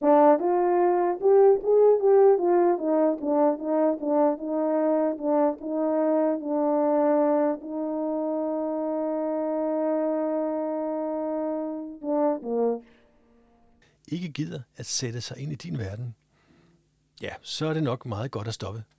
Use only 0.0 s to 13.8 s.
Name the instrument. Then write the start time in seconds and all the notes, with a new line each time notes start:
horn
0.01 D4
0.39 F4
1.20 G4
1.63 G#4
1.99 G4
2.38 F4
2.78 D#4
3.21 D4
3.58 D#4
4.00 D4
4.37 D#4
5.18 D4
5.60 D#4
6.40 D4
7.61 D#4
12.01 D4
12.42 A#3